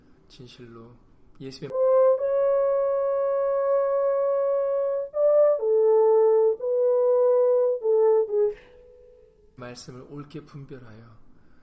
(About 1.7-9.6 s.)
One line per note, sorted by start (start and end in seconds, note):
1.70 2.18 C5
2.18 5.10 C#5
5.13 5.59 D5
5.59 6.57 A4
6.59 7.81 B4
7.81 8.28 A4
8.28 8.52 G#4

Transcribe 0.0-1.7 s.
진실로 예수의